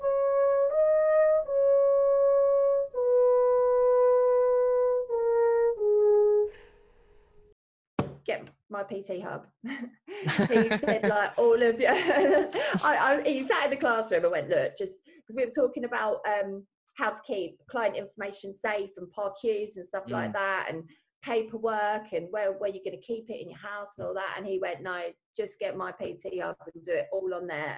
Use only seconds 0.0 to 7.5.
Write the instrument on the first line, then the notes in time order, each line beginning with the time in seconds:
horn
0.00 C#5
0.70 D#5
1.45 C#5
2.93 B4
5.09 A#4
5.77 G#4